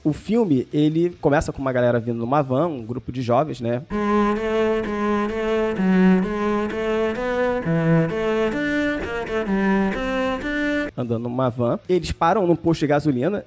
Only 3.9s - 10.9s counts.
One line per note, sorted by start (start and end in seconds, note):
3.90 4.37 G#3
4.37 4.83 A3
4.86 5.29 G#3
5.29 5.76 A3
5.77 6.23 F#3
6.23 6.69 G#3
6.71 7.15 A3
7.15 7.62 B3
7.64 8.09 E3
8.09 8.52 A3
8.52 8.98 D4
9.04 9.27 A#3
9.27 9.46 A3
9.46 9.92 G3
9.94 10.41 C4
10.41 10.88 D4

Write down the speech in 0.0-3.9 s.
O filme, ele começa com uma galera vindo numa van, um grupo de jovens, né?